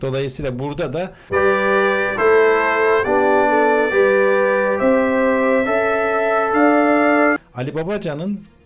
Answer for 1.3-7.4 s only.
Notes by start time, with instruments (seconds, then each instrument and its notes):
1.30 tuba G3, trombone G4, horn B4, trumpet D5
2.17 tuba A3, trombone E4, horn A4, trumpet C5
3.03 tuba B3, trombone D4, horn G4, trumpet D5
3.48 horn A4
3.90 tuba G3, trombone G4, horn B4
4.79 tuba C4, horn C5, trumpet E5
5.65 tuba C#4, trombone A4, horn E5
6.52 tuba D4, horn D5, trumpet F5